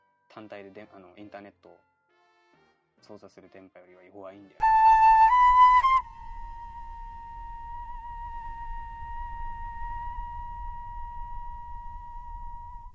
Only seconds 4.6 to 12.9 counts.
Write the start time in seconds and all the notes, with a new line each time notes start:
4.60 A5
5.28 B5
5.82 C6
5.99 A#5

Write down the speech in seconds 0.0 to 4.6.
単体でであのインターネットを操作する電波よりは弱いんだよ。